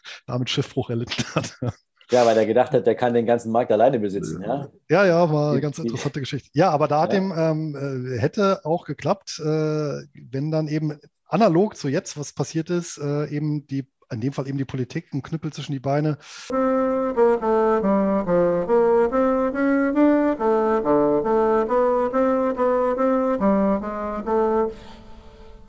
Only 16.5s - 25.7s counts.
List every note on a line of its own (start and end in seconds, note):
16.50 17.14 C4
17.15 17.37 A#3
17.40 17.81 A3
17.81 18.24 G3
18.25 18.66 F3
18.66 19.09 A#3
19.10 19.52 C4
19.52 19.93 C#4
19.93 20.36 D4
20.38 20.81 A3
20.83 21.23 D3
21.23 21.65 A3
21.67 22.10 B3
22.11 22.54 C4
22.56 22.95 B3
22.95 23.38 C4
23.39 23.80 G3
23.80 24.23 G#3
24.25 24.68 A3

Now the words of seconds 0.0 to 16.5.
damit Schiffbruch erlitten hat. Ja, weil er gedacht hat, der kann den ganzen Markt alleine besitzen. Ja, ja, ja war eine ganz interessante Geschichte. Ja, aber da hat ja. ihm, ähm, äh, hätte auch geklappt, äh, wenn dann eben analog zu jetzt, was passiert ist, äh, eben die, in dem Fall eben die Politik einen Knüppel zwischen die Beine